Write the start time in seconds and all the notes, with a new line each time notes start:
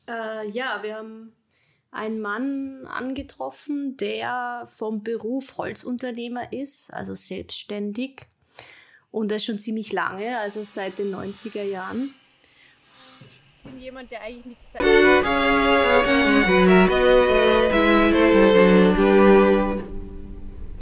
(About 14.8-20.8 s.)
14.80 D4 F#4 A4 F#5
15.03 B4
15.22 C#4 G#4 C#5 F5
15.83 B3
16.04 A#3 C#4 F#5
16.25 G#3
16.43 F#3 F#4 B4
16.67 A#4 E5
16.88 B3 B4 D#5
17.28 A3
17.71 G#3 E4 E5
18.11 A3 A4 C5
18.32 G3
18.53 F#3 D4
18.94 G3 G4 B4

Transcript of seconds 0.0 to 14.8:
Äh, ja, wir haben einen Mann angetroffen, der vom Beruf Holzunternehmer ist, also selbstständig und das schon ziemlich lange, also seit den 90er Jahren. Sie sind jemand, der eigentlich mit,